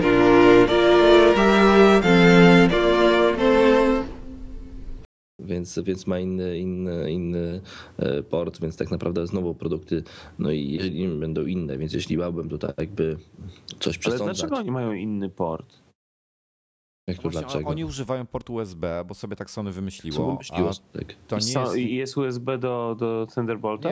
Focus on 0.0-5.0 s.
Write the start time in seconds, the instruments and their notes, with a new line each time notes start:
0.00 cello A#2, viola D4, violin F4 A#4
0.67 cello A#3, viola F4, violin A#4 D5
0.99 cello A3
1.34 cello G3, viola G4, violin E5
2.01 cello F3, viola C4, violin A4 F5
2.69 viola A#3, cello A#3, violin F4 D5
3.33 cello A3, viola C4, violin A4 C5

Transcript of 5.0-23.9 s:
Więc, więc ma inny, inny, inny e, port, więc tak naprawdę znowu produkty, no i jeżeli będą inne, więc jeśli miałbym tutaj jakby coś Ale przesądzać, dlaczego oni mają inny port? jak to Właśnie, dlaczego? Oni używają portu USB, bo sobie tak Sony Co wymyśliło. a tak. to nie jest... i Jest USB do, do Thunderbolta?